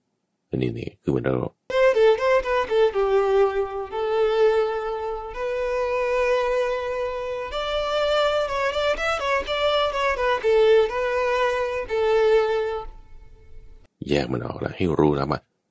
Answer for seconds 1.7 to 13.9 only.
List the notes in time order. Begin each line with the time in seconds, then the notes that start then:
1.70 C5
1.94 A4
2.18 C5
2.43 B4
2.69 A4
2.93 G4
3.90 A4
5.33 B4
7.51 D5
8.47 C#5
8.72 D5
8.97 E5
9.19 C#5
9.47 D5
9.92 C#5
10.16 B4
10.42 A4
10.88 B4
11.88 A4